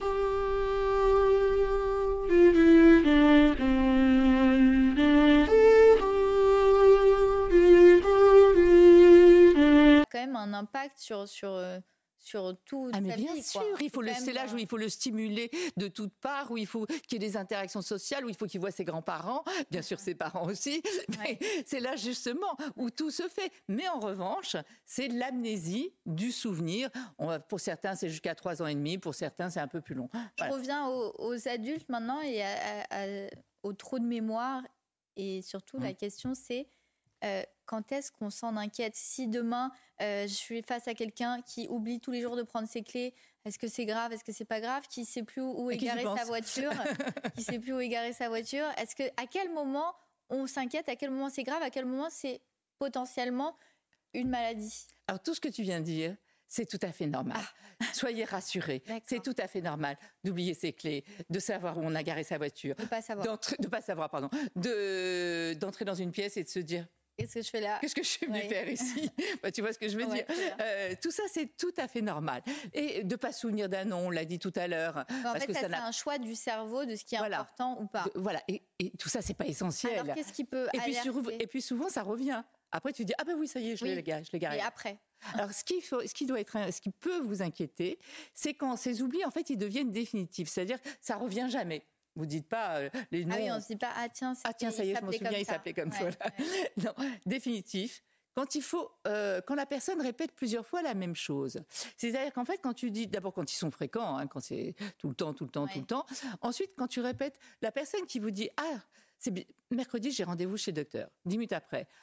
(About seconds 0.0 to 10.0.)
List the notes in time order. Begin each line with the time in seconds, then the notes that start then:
0.00 G4
2.29 F4
2.54 E4
3.03 D4
3.58 C4
4.96 D4
5.47 A4
5.99 G4
7.50 F4
8.03 G4
8.54 F4
9.54 D4